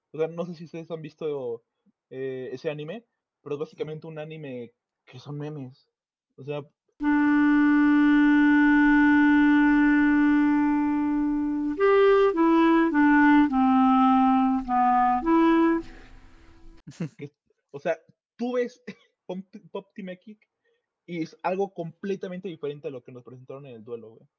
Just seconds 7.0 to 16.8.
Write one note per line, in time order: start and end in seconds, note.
7.00 11.76 D4
11.77 12.33 G4
12.33 12.90 E4
12.90 13.48 D4
13.48 14.63 C4
14.64 15.22 B3
15.22 15.80 E4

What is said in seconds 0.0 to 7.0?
O sea, no sé si ustedes han visto eh, ese anime, pero es básicamente un anime que son memes. O sea,